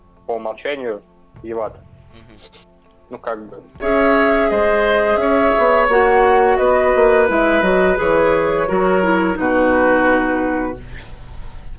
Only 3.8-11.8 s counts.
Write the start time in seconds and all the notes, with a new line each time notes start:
3.80 C#4 G#4 C#5 E5
4.49 G#3 C5 D#5
5.16 C#4 C#5 E5
5.58 B3
5.88 A#3 F#4 F#5
6.57 B3 B4 D#5
6.95 A#3
7.28 G#3 E4 E5
7.61 F#3 F#4 D#5
7.96 E3 G#4 C#5
8.67 F#3 F#4 A#4
9.02 E4
9.34 B2 D#4 F#4 B4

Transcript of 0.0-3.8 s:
по умолчанию евато. mm Ну, как бы,